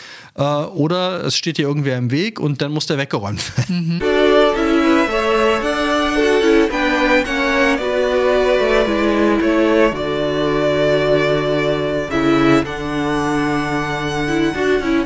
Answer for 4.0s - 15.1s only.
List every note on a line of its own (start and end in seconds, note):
4.00 4.52 D4
4.00 4.54 F#4
4.00 4.81 A4
4.00 4.55 D5
4.55 5.06 C#4
4.55 5.08 E4
4.55 5.61 E5
4.83 5.10 B4
5.06 5.60 A3
5.06 6.16 A4
5.06 5.63 C#5
5.61 6.41 D4
5.61 6.15 D5
5.61 6.69 F#5
6.15 6.41 F#4
6.15 6.69 A4
6.41 6.68 C#4
6.41 6.68 E4
6.69 7.24 B3
6.69 7.25 D4
6.69 7.23 B4
6.69 7.24 G5
7.24 7.78 A#3
7.24 7.79 C#4
7.24 7.79 C#5
7.24 7.76 F#5
7.76 8.59 B3
7.76 8.86 F#4
7.76 9.40 B4
7.76 9.38 D5
8.59 8.85 A3
8.85 9.39 G#3
8.85 9.91 E4
9.40 9.92 A3
9.40 15.06 A4
9.40 9.95 C#5
9.91 12.08 D3
9.91 12.08 F#4
9.91 12.10 D5
12.09 12.63 C#3
12.09 12.64 E4
12.09 12.64 E5
12.64 14.53 D3
12.64 14.26 D4
12.64 15.06 F#5
14.27 14.54 E4
14.54 14.80 D4
14.54 14.81 F#4
14.80 15.06 C#4
14.80 15.06 E4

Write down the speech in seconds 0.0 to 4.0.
Äh, oder es steht dir irgendwer im Weg und dann muss der weggeräumt werden.